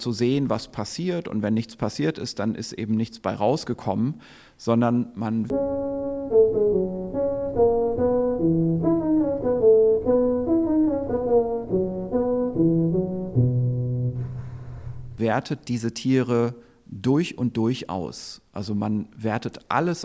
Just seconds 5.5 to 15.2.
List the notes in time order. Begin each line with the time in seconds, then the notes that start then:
5.50 C#4
6.30 A3
6.53 G#3
6.72 F#3
7.13 C#4
7.55 A#3
7.97 B3
8.39 E3
8.83 E4
9.00 D#4
9.20 C#4
9.43 B3
9.60 A3
10.05 B3
10.46 E4
10.66 D#4
10.87 C#4
11.09 B3
11.26 A#3
11.70 F#3
12.11 B3
12.55 E3
12.91 F#3
13.35 B2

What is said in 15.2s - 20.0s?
wertet diese Tiere durch und durch aus. Also man wertet alles